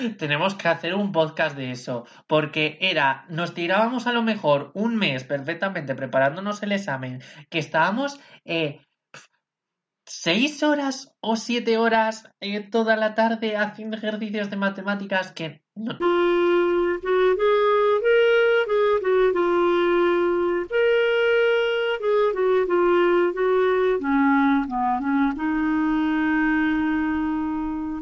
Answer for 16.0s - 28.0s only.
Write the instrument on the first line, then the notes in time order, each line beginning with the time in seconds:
clarinet
16.00 F4
17.02 F#4
17.35 G#4
18.01 A#4
18.66 G#4
19.00 F#4
19.32 F4
20.70 A#4
21.99 G#4
22.33 F#4
22.66 F4
23.33 F#4
23.98 C#4
24.67 B3
24.99 C#4
25.36 D#4